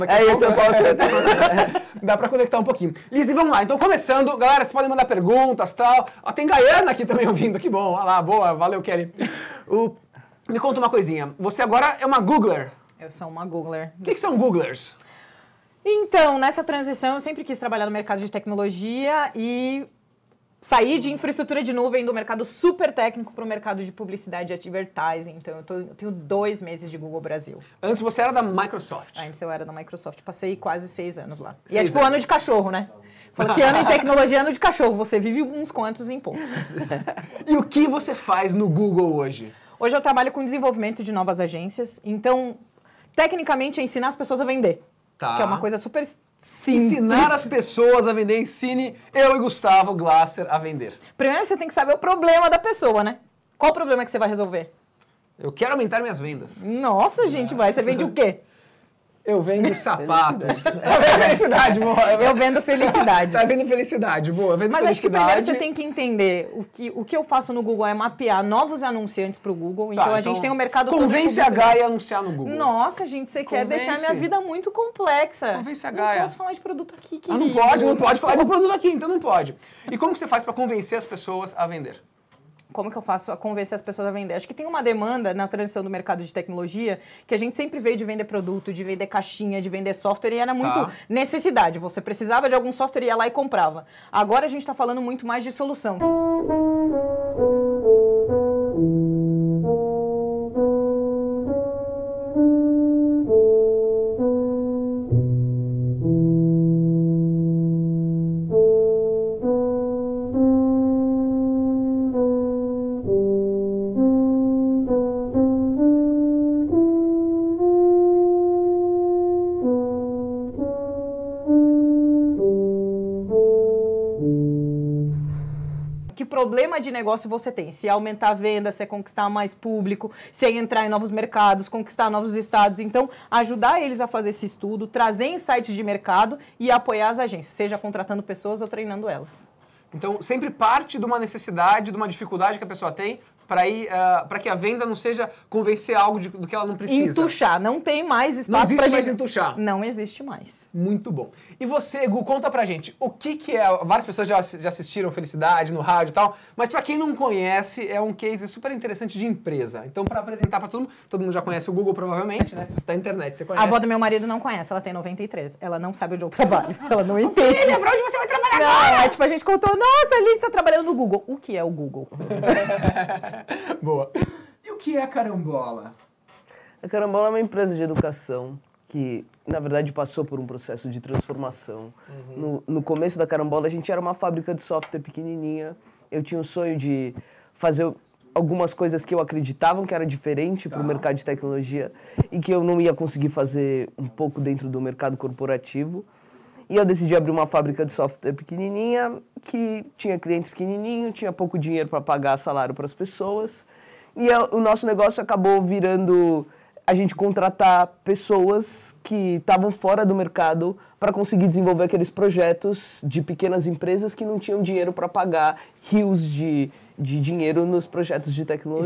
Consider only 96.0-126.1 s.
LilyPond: \new Staff \with { instrumentName = "tuba" } { \time 4/4 \tempo 4 = 66 e'8 dis'8 cis'8 b8 a8 b8 e4 | ais4 b4 cis'4 d'4 | a4 b4 b,4 e4~ | e4.~ e16 a4 b4 c'16~ |
c'4.~ c'16 b4 g4 c'16~ | c'8. b8 c'8 d'4 e'4 f'16~ | f'2 b4 cis'4 | d'4 g4 a4 d4 | }